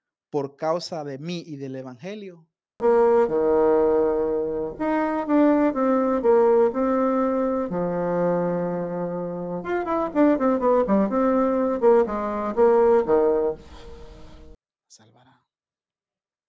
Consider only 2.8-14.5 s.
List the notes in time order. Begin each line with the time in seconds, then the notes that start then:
2.80 A#3
3.27 D#3
4.78 D#4
5.26 D4
5.73 C4
6.22 A#3
6.72 C4
7.69 F3
9.63 F4
9.85 E4
10.14 D4
10.38 C4
10.59 B3
10.87 G3
11.09 C4
11.80 A#3
12.05 G#3
12.55 A#3
13.05 D#3